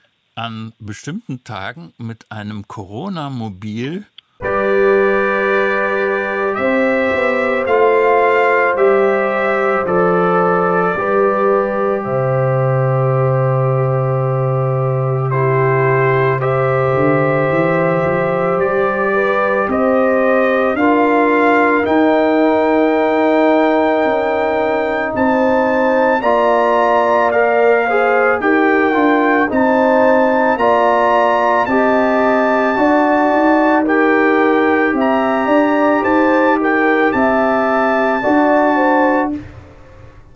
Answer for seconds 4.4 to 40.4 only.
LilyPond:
<<
  \new Staff \with { instrumentName = "trumpet" } { \time 4/4 \tempo 4 = 55 d''2 e''4 f''4 | e''4 d''2 e''4~ | e''2 c''4 e''4~ | e''4 d''4 dis''4 f''4 |
g''2. a''4 | ais''4 f''4 g''4 a''4 | ais''4 a''2 g''4 | ais''4 a''8 g''8 a''2 | }
  \new Staff \with { instrumentName = "horn" } { \time 4/4 b'2 c''2~ | c''2 b'4 c''4~ | c''2 g'4 c''4~ | c''4. b'8 c''4 ais'4~ |
ais'2. c''4 | d''4. c''8 ais'4 c''4 | d''4 dis''4 d''4 ais'4 | e''8 d''8 c''8 ais'8 e''4 d''8 c''8 | }
  \new Staff \with { instrumentName = "trombone" } { \time 4/4 g'2. f'4 | g'4 a'4 g'2~ | g'2 e'4 g'4~ | g'2. f'4 |
dis'1 | f'4 ais'8 gis'8 g'8 f'8 dis'4 | f'4 g'4 fis'4 g'4~ | g'2. fis'4 | }
  \new Staff \with { instrumentName = "tuba" } { \time 4/4 g2 c'8 b8 a4 | g4 f4 g4 c4~ | c2.~ c8 d8 | e8 f8 g4 c'4 d'4 |
dis'2 cis'4 c'4 | ais2 dis'8 d'8 c'4 | ais4 c'4 d'8 dis'4. | c'8 d'8 dis'4 c'4 d'4 | }
>>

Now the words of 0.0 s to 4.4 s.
an bestimmten Tagen mit einem Corona-Mobil